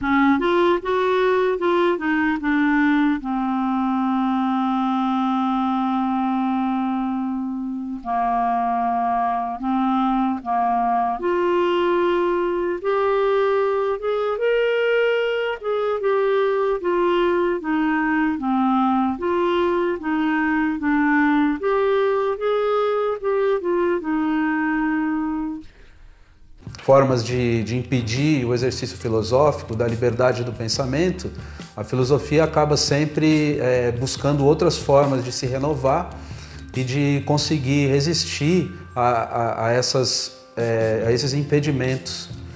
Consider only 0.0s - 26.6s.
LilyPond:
\new Staff \with { instrumentName = "clarinet" } { \time 4/4 \tempo 4 = 75 cis'8 f'8 fis'4 f'8 dis'8 d'4 | c'1~ | c'2 ais2 | c'4 ais4 f'2 |
g'4. gis'8 ais'4. gis'8 | g'4 f'4 dis'4 c'4 | f'4 dis'4 d'4 g'4 | gis'4 g'8 f'8 dis'2 | }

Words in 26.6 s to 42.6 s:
formas de, de, impedir o exercício filosófico, da liberdade do pensamento, a filosofia acaba sempre é, buscando outras formas de se renovar e de conseguir resistir a, a, a essas é, a esses impedimentos